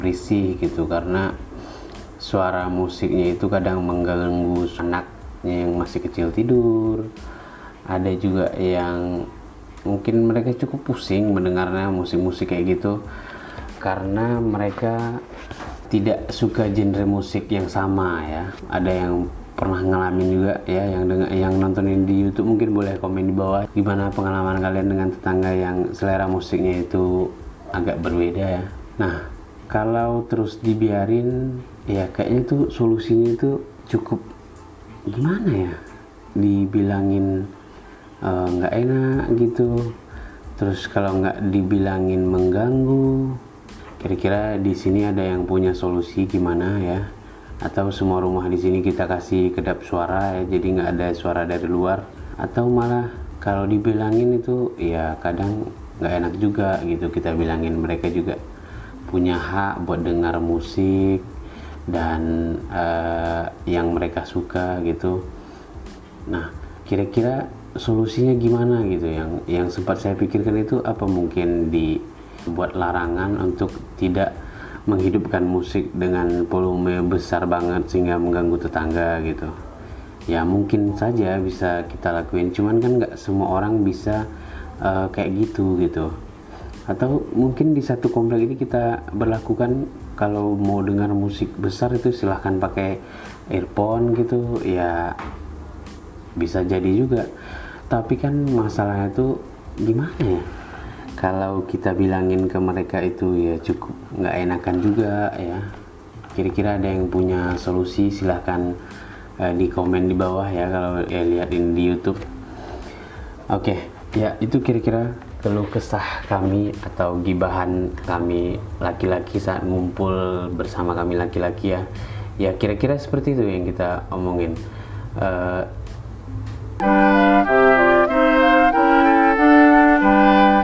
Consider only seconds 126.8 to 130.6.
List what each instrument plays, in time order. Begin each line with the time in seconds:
126.80 bassoon G3, clarinet D4, oboe B4, flute G5
127.13 flute F5
127.43 bassoon C3, oboe G4, clarinet G4, flute E5
127.75 clarinet F4, flute D5
128.06 bassoon C4, clarinet D#4, oboe C5, flute E5
128.41 flute F5
128.71 bassoon C#4, clarinet E4, oboe A#4, flute G5
129.04 oboe A4
129.35 clarinet D4, bassoon D4, flute F#5
130.00 bassoon G3, oboe B4, flute G5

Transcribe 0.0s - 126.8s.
risih gitu karena suara musiknya itu kadang mengganggu anaknya yang masih kecil tidur. Ada juga yang mungkin mereka cukup pusing mendengarnya musik-musik kayak gitu karena mereka tidak suka genre musik yang sama ya ada yang pernah ngalamin juga ya yang dengan yang nontonin di YouTube mungkin boleh komen di bawah gimana pengalaman kalian dengan tetangga yang selera musiknya itu agak berbeda ya. Nah, kalau terus dibiarin ya kayaknya tuh solusinya itu cukup gimana ya? Dibilangin nggak uh, enak gitu. Terus kalau nggak dibilangin mengganggu, kira-kira di sini ada yang punya solusi gimana ya? atau semua rumah di sini kita kasih kedap suara ya jadi nggak ada suara dari luar atau malah kalau dibilangin itu ya kadang nggak enak juga gitu kita bilangin mereka juga punya hak buat dengar musik dan uh, yang mereka suka gitu nah kira-kira solusinya gimana gitu? Yang yang sempat saya pikirkan itu apa mungkin dibuat larangan untuk tidak menghidupkan musik dengan volume besar banget sehingga mengganggu tetangga gitu? Ya mungkin saja bisa kita lakuin. Cuman kan nggak semua orang bisa uh, kayak gitu gitu. Atau mungkin di satu komplek ini kita berlakukan kalau mau dengar musik besar itu silahkan pakai earphone gitu. Ya bisa jadi juga tapi kan masalahnya tuh gimana ya? Kalau kita bilangin ke mereka itu ya cukup nggak enakan juga ya. Kira-kira ada yang punya solusi silahkan uh, di komen di bawah ya kalau ya liatin di YouTube. Oke okay, ya itu kira-kira keluh kesah kami atau gibahan kami laki-laki saat ngumpul bersama kami laki-laki ya. Ya kira-kira seperti itu yang kita omongin. Uh,